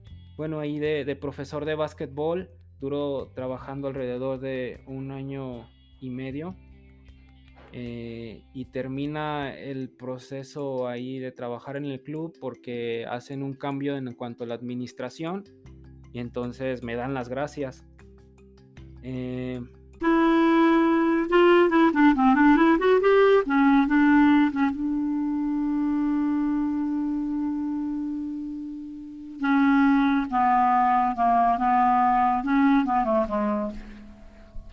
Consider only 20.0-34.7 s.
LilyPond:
\new Staff \with { instrumentName = "clarinet" } { \time 4/4 \tempo 4 = 140 e'2. f'4 | e'8 d'8 c'8 d'8 e'8 fis'8 g'4 | cis'4 d'4. cis'8 d'4~ | d'1~ |
d'1~ | d'2 cis'2 | b2 ais4 b4~ | b4 cis'4 b8 a8 gis4 | }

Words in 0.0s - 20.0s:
Bueno, ahí de, profesor de básquetbol, duró trabajando alrededor de un año y medio. Eh, y termina el proceso ahí de trabajar en el club porque hacen un cambio en cuanto a la administración y entonces me dan las gracias. Eh,